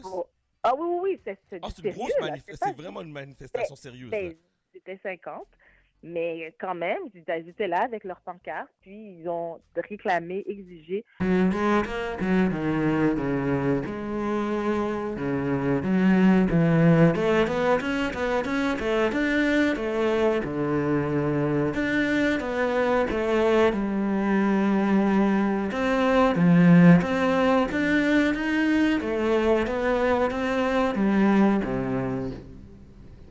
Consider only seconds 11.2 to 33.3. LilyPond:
\new Staff \with { instrumentName = "cello" } { \time 4/4 \tempo 4 = 91 fis8 gis8 ais8 fis8 dis4 cis4 | gis2 cis4 fis4 | e4 a8 b8 cis'8 b8 cis'8 a8 | d'4 a4 d2 |
d'4 b4 a4 g4~ | g2 c'4 f4 | c'4 d'4 dis'4 a4 | b4 c'4 g4 c4 | }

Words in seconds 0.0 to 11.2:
pour- Ah oui, oui, oui, c'est Ah, une grosse manifestation. C'est vraiment une manifestation sérieuse. ben. C'était 50. Mais quand même, ils étaient ils là avec leur pancarte, puis ils ont réclamé, exigé